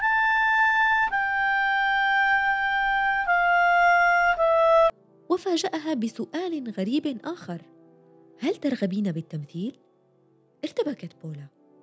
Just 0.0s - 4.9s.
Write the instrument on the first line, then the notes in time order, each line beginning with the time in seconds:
clarinet
0.00 A5
1.10 G5
3.26 F5
4.36 E5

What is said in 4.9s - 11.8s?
وفاجأها بسؤال غريب آخر. هل ترغبين بالتمثيل؟ ارتبكت بولا